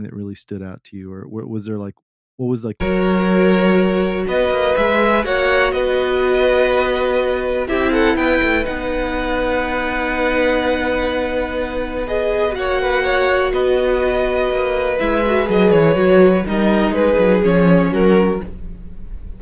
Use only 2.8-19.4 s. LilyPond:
<<
  \new Staff \with { instrumentName = "violin" } { \time 4/4 \tempo 4 = 123 cis''2. dis''4 | e''4 fis''4 dis''2~ | dis''2 e''8 fis''8 g''4 | fis''1~ |
fis''2. dis''4 | fis''2 dis''2~ | dis''4 e''4 dis''8 cis''4. | dis''4 b'4 cis''4 ais'4 | }
  \new Staff \with { instrumentName = "violin" } { \time 4/4 ais'2. b'4~ | b'4 cis''4 b'2~ | b'2 g'8 a'8 b'4~ | b'1~ |
b'1 | cis''8 b'8 cis''4 b'2~ | b'1 | ais'4 gis'2 fis'4 | }
  \new Staff \with { instrumentName = "viola" } { \time 4/4 fis'1 | gis'4 fis'2.~ | fis'2 e'2 | dis'1~ |
dis'2. gis'4 | fis'1~ | fis'4 e'8 fis'8 gis'4 fis'4 | dis'2 cis'2 | }
  \new Staff \with { instrumentName = "cello" } { \time 4/4 fis2. b8 ais8 | gis4 ais4 b2~ | b2 c'4 b8 a8 | b1~ |
b1 | ais2 b2 | ais4 gis4 fis8 e8 fis4 | g4 gis8 fis8 f4 fis4 | }
>>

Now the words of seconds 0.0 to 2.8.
that really stood out to you, or was there like what was like